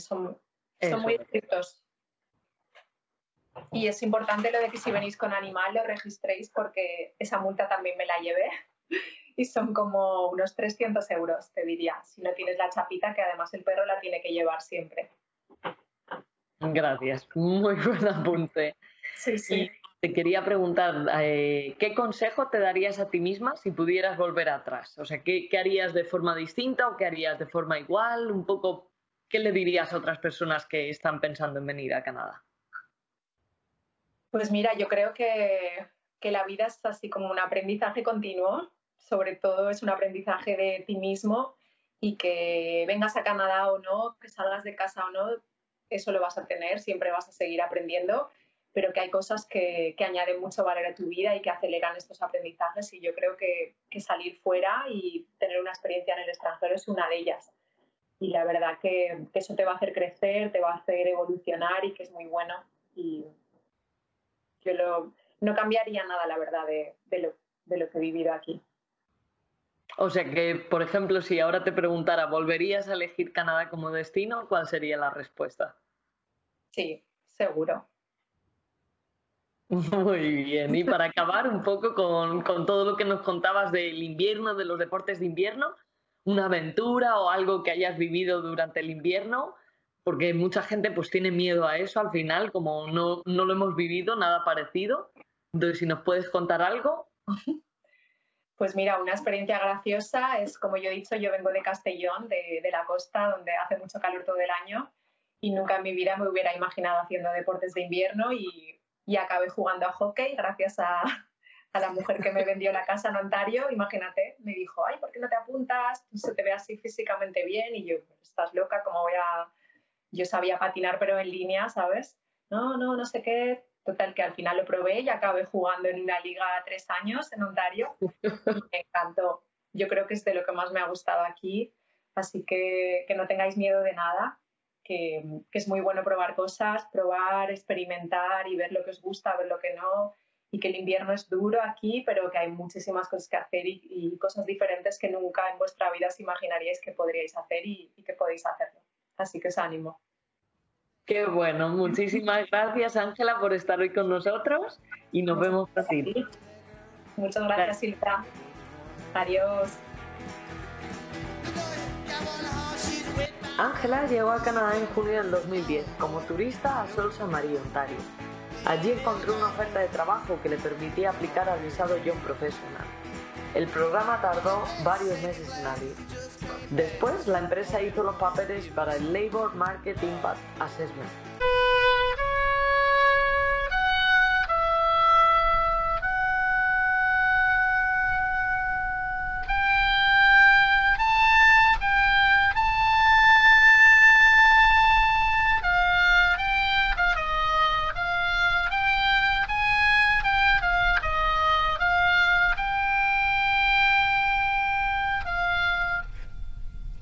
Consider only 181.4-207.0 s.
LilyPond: \new Staff \with { instrumentName = "oboe" } { \time 4/4 \tempo 4 = 78 b'4 cis''2 fis''4 | e''2 fis''2~ | fis''2~ fis''8 g''4.~ | g''8 a''4 g''4 a''4.~ |
a''2~ a''8 f''4 g''8~ | g''16 f''16 dis''4 f''4 g''4 gis''8~ | gis''8 g''8 f''8 dis''4 f''4 g''8~ | g''2. f''4 | }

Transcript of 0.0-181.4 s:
Son, son muy estrictos. Y es importante lo de que si venís con animal lo registréis porque esa multa también me la llevé y son como unos 300 euros, te diría, si no tienes la chapita que además el perro la tiene que llevar siempre. Gracias, muy buen apunte. Sí, sí. te quería preguntar, eh, ¿qué consejo te darías a ti misma si pudieras volver atrás? O sea, ¿qué, ¿qué harías de forma distinta o qué harías de forma igual? Un poco, ¿qué le dirías a otras personas que están pensando en venir a Canadá? Pues mira, yo creo que, la vida es así como un aprendizaje continuo, sobre todo es un aprendizaje de ti mismo y que vengas a Canadá o no, que salgas de casa o no, eso lo vas a tener, siempre vas a seguir aprendiendo, pero que hay cosas que, añaden mucho valor a tu vida y que aceleran estos aprendizajes y yo creo que, salir fuera y tener una experiencia en el extranjero es una de ellas. Y la verdad que, que eso te va a hacer crecer, te va a hacer evolucionar y que es muy bueno. Y, yo no cambiaría nada, la verdad, de, lo, que he vivido aquí. O sea que, por ejemplo, si ahora te preguntara, ¿volverías a elegir Canadá como destino? ¿Cuál sería la respuesta? Sí, seguro. Muy bien. Y para acabar un poco con, con, todo lo que nos contabas del invierno, de los deportes de invierno, una aventura o algo que hayas vivido durante el invierno, porque mucha gente pues tiene miedo a eso al final, como no, no lo hemos vivido, nada parecido. Entonces, si nos puedes contar algo. Pues mira, una experiencia graciosa es, como yo he dicho, yo vengo de Castellón, de, de, la costa, donde hace mucho calor todo el año y nunca en mi vida me hubiera imaginado haciendo deportes de invierno y, y acabé jugando a hockey gracias a, a, la mujer que me vendió la casa en Ontario. Imagínate, me dijo, ay, ¿por qué no te apuntas? Tú se te ve así físicamente bien y yo, estás loca, ¿cómo voy a yo sabía patinar pero en línea, ¿sabes? No, no, no sé qué. Total, que al final lo probé y acabé jugando en una liga tres años en Ontario. me encantó. Yo creo que es de lo que más me ha gustado aquí. Así que que no tengáis miedo de nada, que, que es muy bueno probar cosas, probar, experimentar y ver lo que os gusta, ver lo que no. Y que el invierno es duro aquí, pero que hay muchísimas cosas que hacer y, cosas diferentes que nunca en vuestra vida os imaginaríais que podríais hacer y, y que podéis hacerlo. Así que os ánimo. Qué bueno, muchísimas gracias Ángela por estar hoy con nosotros y nos vemos así. Muchas gracias Silvia. Adiós. Ángela llegó a Canadá en junio del 2010 como turista a Sault. Marie, Ontario. Allí encontró una oferta de trabajo que le permitía aplicar al visado Young Professional. El programa tardó varios meses en abrir. Después, la empresa hizo los papeles para el Labor Market Impact Assessment,